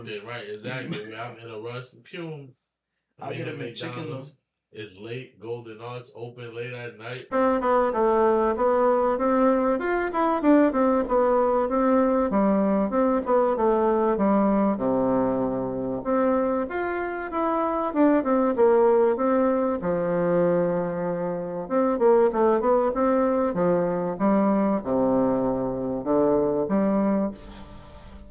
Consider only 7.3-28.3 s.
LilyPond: \new Staff \with { instrumentName = "bassoon" } { \time 4/4 \tempo 4 = 96 c'8 b8 a4 b4 c'4 | f'8 e'8 d'8 c'8 b4 c'4 | g4 c'8 b8 a4 g4 | c2 c'4 f'4 |
e'4 d'8 c'8 ais4 c'4 | f2. c'8 ais8 | a8 b8 c'4 f4 g4 | c2 d4 g4 | }